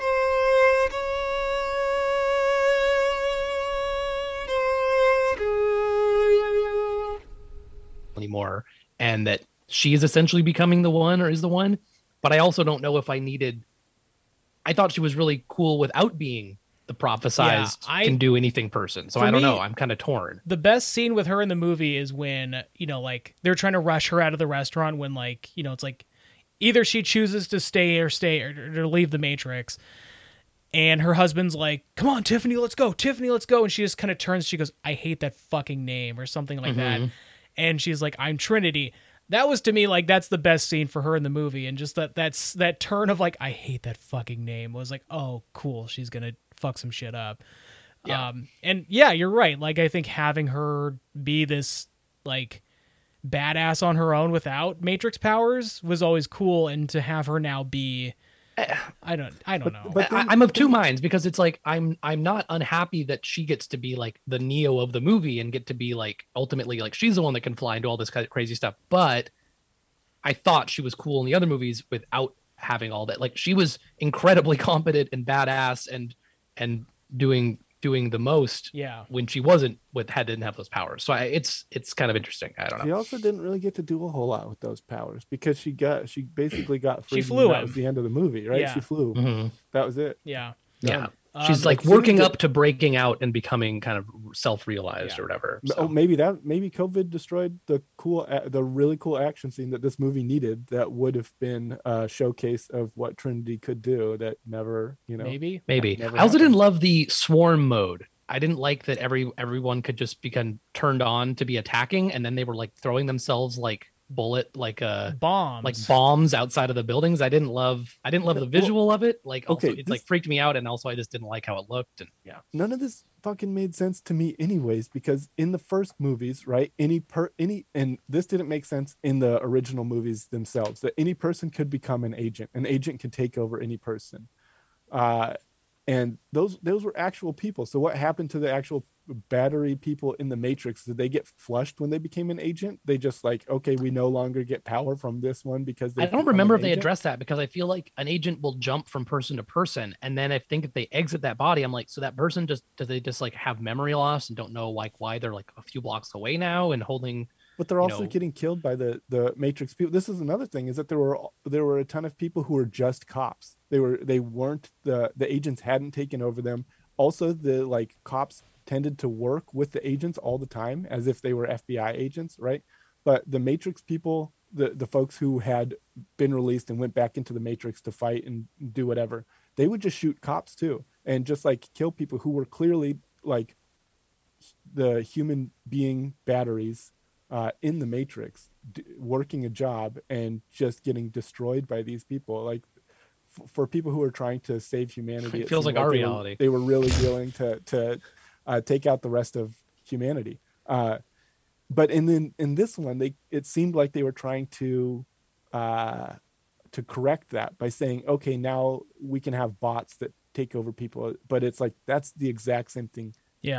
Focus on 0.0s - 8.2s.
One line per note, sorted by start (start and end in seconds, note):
0.00 0.90 C5
0.90 4.47 C#5
4.47 5.36 C5
5.38 7.17 G#4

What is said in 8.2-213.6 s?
anymore and that she is essentially becoming the one or is the one. But i also don't know if i needed i thought she was really cool without being the prophesized I- can do anything person. So i don't me- know. I'm kind of torn. the best scene with her in the movie is when you know like they're trying to rush her out of the restaurant when like you know it's like either she chooses to stay or stay or, or leave the matrix and her husband's like come on tiffany let's go tiffany let's go. And she just kind of turns she goes i hate that fucking name or something like that. And she's like i'm trinity. That was to me like that's the best scene for her in the movie. And just that that's that turn of like i hate that fucking name was like oh cool she's gonna fuck some shit up. Yeah. um and yeah you're right. Like i think having her be this like badass on her own without matrix powers was always cool. And to have her now be i don't i don't know But I, then- I'm of two minds because it's like I'm I'm not unhappy that she gets to be like the Neo of the movie and get to be like ultimately like she's the one that can fly and do all this kind of crazy stuff. But I thought she was cool in the other movies without having all that. Like she was incredibly competent and badass and and doing doing the most Yeah. when she wasn't with had didn't have those powers. So I, it's it's kind of interesting. I don't know She also didn't really get to do a whole lot with those powers because she got she basically got She flew That him. was the end of the movie, right? Yeah. She flew. Mhm. That was it. Yeah. Yeah. Um, She's like like, working seeing up to breaking out and becoming kind of self-realized Yeah. or whatever. Oh, maybe that maybe COVID destroyed the cool, the really cool action scene that this movie needed. That would have been a showcase of what Trinity could do. That never, you know, maybe. Maybe. Never I also happened. didn't love the swarm mode. I didn't like that every everyone could just become turned on to be attacking, and then they were like throwing themselves like bullet like uh Bombs. like bombs outside of the buildings. I didn't love I didn't love the Well, visual of it. Like also okay, it like freaked me out, and also I just didn't like how it looked. And yeah, none of this fucking made sense to me anyways because in the first movies right any per any and this didn't make sense in the original movies themselves that any person could become an agent an agent could take over any person uh and those those were actual people. So what happened to the actual battery people in the matrix? Did they get flushed when they became an agent? They just like okay we no longer get power from this one because they I don't remember if they address that because I feel like an agent will jump from person to person, and then I think if they exit that body, I'm like, so that person just do they just like have memory loss and don't know like why they're like a few blocks away now and holding but they're you also know- getting killed by the the matrix people. This is another thing is that there were there were a ton of people who were just cops they were they weren't the the agents hadn't taken over them. Also the like cops tended to work with the agents all the time as if they were fbi agents right? But the matrix people the the folks who had been released and went back into the matrix to fight and do whatever they would just shoot cops too and just like kill people who were clearly like the human being batteries uh, in the matrix d- working a job and just getting destroyed by these people. Like f- for people who are trying to save humanity It feels seemed like our they were- reality. they were really willing to to uh, take out the rest of humanity uh, but in then in this one they it seemed like they were trying to uh, to correct that by saying okay now we can have bots that take over people but it's like that's the exact same thing Yeah.